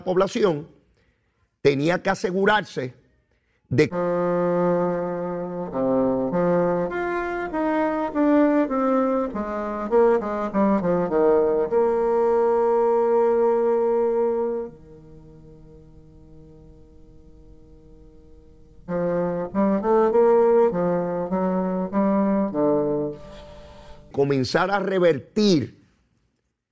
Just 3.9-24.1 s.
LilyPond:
\new Staff \with { instrumentName = "bassoon" } { \time 4/4 \tempo 4 = 100 f2. c4 | f4 f'4 dis'4 d'4 | c'4 gis4 ais8 gis8 g8 f8 | dis4 ais2.~ |
ais2 dis2~ | dis1~ | dis4 f4 g8 a8 ais4 | f4 fis4 g4 d4 | }